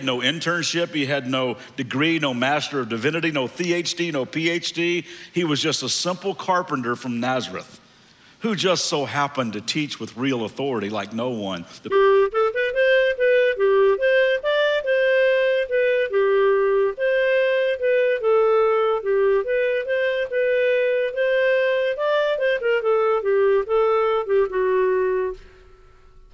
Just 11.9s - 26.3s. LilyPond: \new Staff \with { instrumentName = "clarinet" } { \time 4/4 \tempo 4 = 143 g'4 a'8 b'8 c''4 b'4 | g'4 c''4 d''4 c''4~ | c''4 b'4 g'2 | c''2 b'4 a'4~ |
a'4 g'4 b'4 c''4 | b'2 c''2 | d''4 c''8 ais'8 a'4 g'4 | a'4. g'8 fis'2 | }